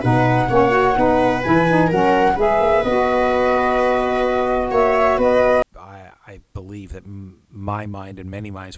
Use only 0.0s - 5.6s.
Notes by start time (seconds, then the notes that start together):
0.00 B2 D#4 B4 F#5
0.49 A#3 C#4 C#5
0.69 F#4
0.94 B3 D#4 B4
1.42 E3 E4 G#5
1.68 D#4
1.87 F#3 C#4 A#4 F#5
2.35 G#3 G#4 B4 E5
2.60 A#3
2.83 B3 F#4 D#5
4.71 A#3 C#5 E5
5.17 B3 B4 D#5